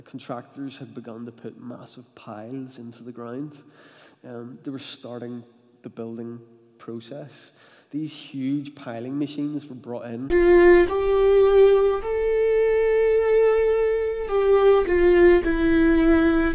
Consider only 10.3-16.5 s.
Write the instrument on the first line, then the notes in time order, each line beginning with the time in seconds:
viola
10.30 F4
10.88 G4
12.02 A4
14.28 G4
14.86 F4
15.44 E4